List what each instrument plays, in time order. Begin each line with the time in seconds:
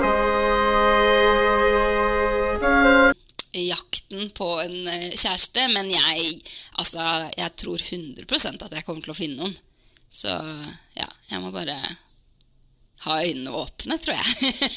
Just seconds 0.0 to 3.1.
0.00 bassoon G#3, viola G#4, flute C5, oboe D#5
2.60 bassoon C#4, flute C#5, oboe F5
2.83 flute C5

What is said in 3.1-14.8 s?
i jakten på en eh, kjæreste. Men jeg, altså, jeg tror 100% at jeg kommer til å finne noen. Så ja, jeg må bare ha øynene åpne, tror jeg.